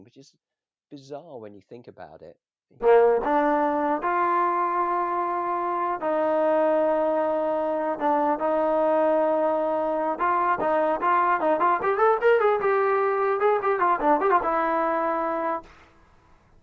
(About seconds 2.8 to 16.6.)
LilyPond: \new Staff \with { instrumentName = "trombone" } { \time 4/4 \tempo 4 = 150 ais4 d'2 f'4~ | f'1 | dis'1~ | dis'4 d'4 dis'2~ |
dis'2~ dis'8 f'4 dis'8~ | dis'8 f'4 dis'8 f'8 g'8 a'8 ais'8 | gis'8 g'2 gis'8 g'8 f'8 | d'8 g'16 f'16 e'2. | }